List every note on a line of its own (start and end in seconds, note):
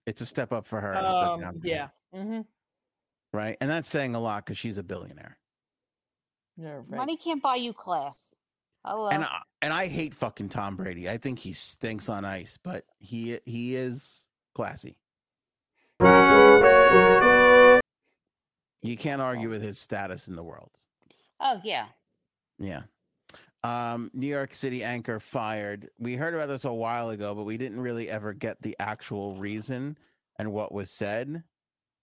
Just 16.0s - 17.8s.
16.00 16.29 F#3
16.00 16.60 C#4
16.00 16.30 A#4
16.00 16.63 F#5
16.29 16.59 G#3
16.29 16.60 B4
16.59 16.89 A#3
16.59 17.81 F#4
16.59 16.90 C#5
16.59 17.20 C#5
16.90 17.21 F#3
16.90 17.21 A#4
17.20 17.81 B3
17.20 17.81 B4
17.20 17.81 D5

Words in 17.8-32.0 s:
You can't argue with his status in the world. oh yeah. Yeah. Um, New York City anchor fired. We heard about this a while ago, but we didn't really ever get the actual reason and what was said.